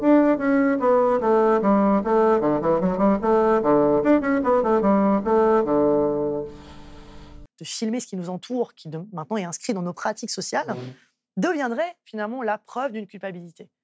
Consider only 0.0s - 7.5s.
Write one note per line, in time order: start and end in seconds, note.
0.00 0.37 D4
0.37 0.78 C#4
0.79 1.20 B3
1.20 1.61 A3
1.61 2.02 G3
2.04 2.40 A3
2.40 2.60 D3
2.61 2.80 E3
2.80 2.97 F#3
2.97 3.17 G3
3.21 3.62 A3
3.62 4.02 D3
4.03 4.20 D4
4.20 4.41 C#4
4.43 4.62 B3
4.62 4.81 A3
4.81 5.21 G3
5.24 5.64 A3
5.64 6.44 D3